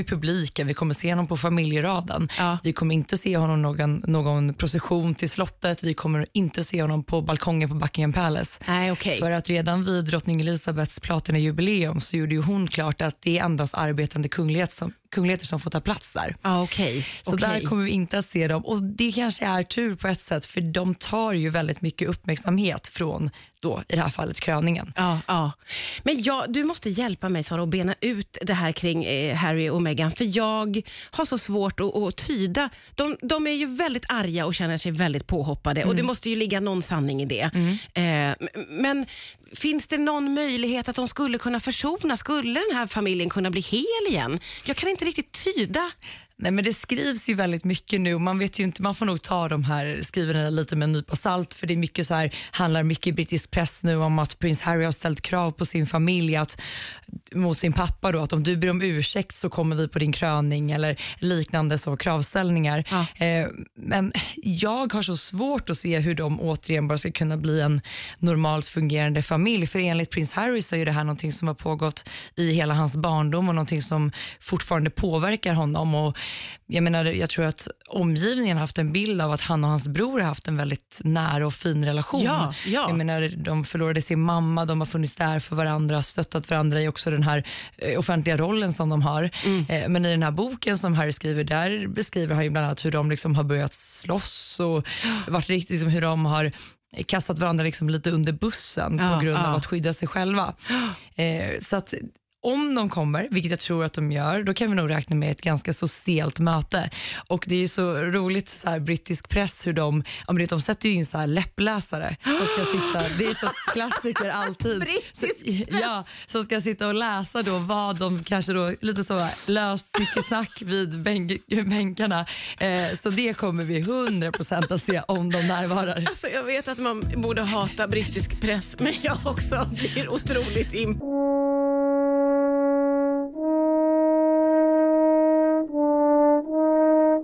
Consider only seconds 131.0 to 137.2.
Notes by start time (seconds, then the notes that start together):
131.00 C#4
133.33 D#4
135.67 D4
136.43 D#4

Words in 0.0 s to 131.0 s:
publiken, vi kommer se honom på familjeraden. Ja. Vi kommer inte se honom någon, någon procession till slottet, vi kommer inte se honom på balkongen på Buckingham Palace. Nej, okay. För att redan vid drottning Elizabeths platinajubileum så gjorde ju hon klart att det är endast arbetande kunglighet som, kungligheter som får ta plats där. Ah, okay. Så okay. där kommer vi inte att se dem. Och Det kanske är tur på ett sätt, för de tar ju väldigt mycket uppmärksamhet från då, i det här fallet kröningen. Ja, ja. Men ja, du måste hjälpa mig Sara att bena ut det här kring eh, Harry och Meghan, för jag har så svårt att, att tyda. De, de, är ju väldigt arga och känner sig väldigt påhoppade mm. och det måste ju ligga någon sanning i det. Mm. Eh, men finns det någon möjlighet att de skulle kunna försona? Skulle den här familjen kunna bli hel igen? Jag kan inte inte riktigt tyda Nej, men det skrivs ju väldigt mycket nu man vet ju inte, man får nog ta de här skriverierna lite med en nypa salt, för det är mycket så här, handlar mycket i brittisk press nu om att prins Harry har ställt krav på sin familj, att, mot sin pappa då, att om du ber om ursäkt så kommer vi på din kröning eller liknande så kravställningar. Ja. Eh, men jag har så svårt att se hur de återigen bara ska kunna bli en normalt fungerande familj, för enligt prins Harry så är det här någonting som har pågått i hela hans barndom och någonting som fortfarande påverkar honom. Och jag, menar, jag tror att omgivningen har haft en bild av att han och hans bror har haft en väldigt nära och fin relation. Ja, ja. Jag menar, de förlorade sin mamma, de har funnits där för varandra, stöttat varandra i också den här eh, offentliga rollen som de har. Mm. Eh, men i den här boken som Harry skriver, där beskriver han ju bland annat hur de liksom har börjat slåss och varit riktigt, liksom, hur de har kastat varandra liksom lite under bussen ja, på grund av att skydda sig själva. Eh, så att om de kommer, vilket jag tror att de gör, då kan vi nog räkna med ett ganska så stelt möte. Och det är så roligt, så här, brittisk press, hur de, ja, men de sätter ju in så här läppläsare som ska sitta, det är så klassiker alltid. Brittisk press? Ja, som ska sitta och läsa då vad de kanske då, lite så löst snack vid bänk, bänkarna. Eh, så det kommer vi 100% att se om de närvarar. Alltså, jag vet att man borde hata brittisk press, men jag också blir otroligt impad